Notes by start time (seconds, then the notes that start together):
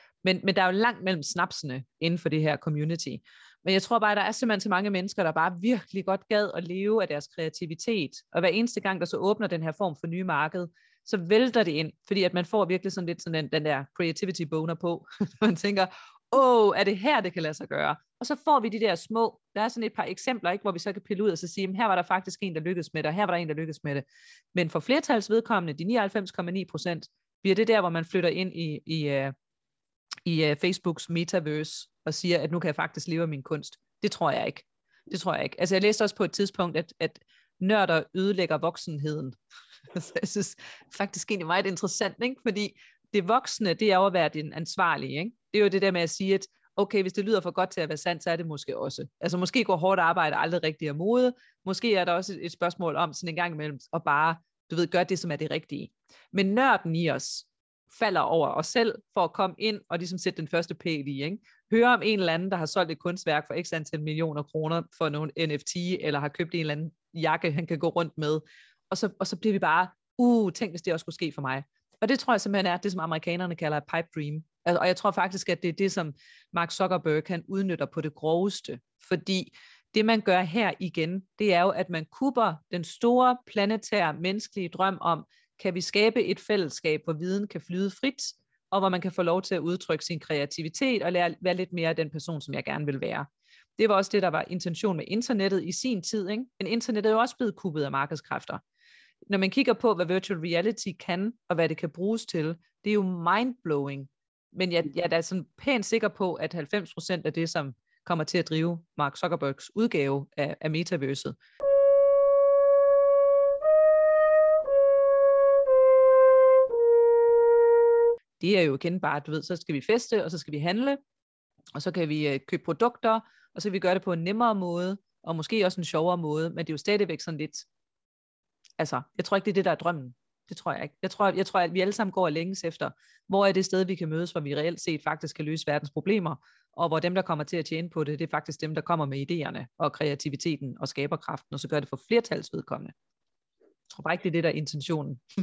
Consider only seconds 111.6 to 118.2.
111.60 C#5
113.61 D#5
114.64 C#5
115.66 C5
116.69 A#4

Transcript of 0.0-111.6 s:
Men, men der er jo langt mellem snapsene inden for det her community. Men jeg tror bare, at der er simpelthen så mange mennesker, der bare virkelig godt gad at leve af deres kreativitet. Og hver eneste gang, der så åbner den her form for nye marked, så vælter det ind, fordi at man får virkelig sådan lidt sådan den, den der creativity boner på. man tænker, åh, er det her, det kan lade sig gøre? Og så får vi de der små, der er sådan et par eksempler, ikke, hvor vi så kan pille ud og så sige, her var der faktisk en, der lykkedes med det, og her var der en, der lykkedes med det. Men for flertalsvedkommende, de 99,9 procent, bliver det der, hvor man flytter ind i, i, uh, i uh, Facebooks metaverse og siger, at nu kan jeg faktisk leve af min kunst. Det tror jeg ikke. Det tror jeg ikke. Altså jeg læste også på et tidspunkt, at, at nørder ødelægger voksenheden. Så jeg synes faktisk egentlig meget interessant, ikke? fordi det voksne, det er jo at være den ansvarlige. Ikke? Det er jo det der med at sige, at okay, hvis det lyder for godt til at være sandt, så er det måske også. Altså måske går hårdt arbejde aldrig rigtig af mode. Måske er der også et, et spørgsmål om sådan en gang imellem at bare, du ved, gøre det, som er det rigtige. Men nørden i os, falder over os selv for at komme ind og ligesom sætte den første pæl i. Ikke? Høre om en eller anden, der har solgt et kunstværk for x antal millioner kroner for nogle NFT, eller har købt en eller anden jakke, han kan gå rundt med. Og så, og så bliver vi bare, uh, tænk hvis det også skulle ske for mig. Og det tror jeg simpelthen er det, som amerikanerne kalder pipe dream. Altså, og jeg tror faktisk, at det er det, som Mark Zuckerberg kan udnytter på det groveste. Fordi det, man gør her igen, det er jo, at man kupper den store planetære menneskelige drøm om, kan vi skabe et fællesskab, hvor viden kan flyde frit, og hvor man kan få lov til at udtrykke sin kreativitet og lære, være lidt mere den person, som jeg gerne vil være. Det var også det, der var intention med internettet i sin tid. Ikke? Men internettet er jo også blevet kuppet af markedskræfter. Når man kigger på, hvad virtual reality kan, og hvad det kan bruges til, det er jo mindblowing, men jeg, jeg er da sådan pænt sikker på, at 90% af det, som kommer til at drive Mark Zuckerbergs udgave af, af metaverset,